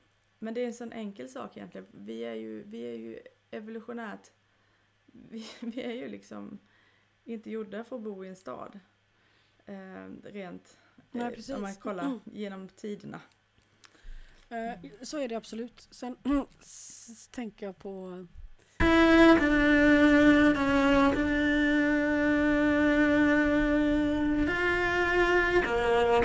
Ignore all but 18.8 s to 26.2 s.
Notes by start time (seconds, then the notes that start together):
18.80 E4
19.39 D4
20.55 C#4
21.14 D4
24.47 F4
25.65 A#3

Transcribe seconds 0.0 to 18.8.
men det är en sån enkel sak egentligen. Vi är ju, vi är ju evolutionärt, vi, vi är ju liksom inte gjorda för att bo i en stad. Eh, rent, Nej, eh, precis. om man kollar Mm. genom tiderna. Eh, Så är det absolut. Sen tänker jag på